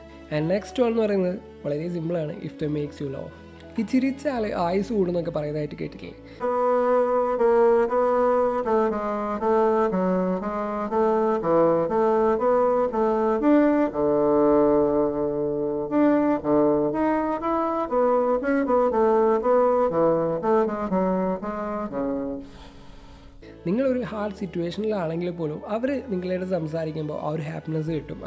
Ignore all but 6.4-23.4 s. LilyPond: \new Staff \with { instrumentName = "bassoon" } { \time 4/4 \tempo 4 = 120 b2 ais4 b4~ | b8 a8 gis4 a4 fis4 | gis4 a4 e4 a4 | b4 a4 d'4 d4~ |
d2. d'4 | d4 dis'4 e'4 b4 | cis'8 b8 a4 b4 e4 | a8 gis8 fis4 gis4 cis4 | }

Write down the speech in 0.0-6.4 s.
ആൻഡ് നെക്സ്റ്റ് വൺ എന്ന് പറയുന്നത് വളരെ സിമ്പിളാണ് if they makes you love ഈ ചിരിച്ചാൽ ആയുസ് കൂടുന്നൊക്കെ പറയുന്നതായിട്ട് കേട്ടിട്ടില്ലേ?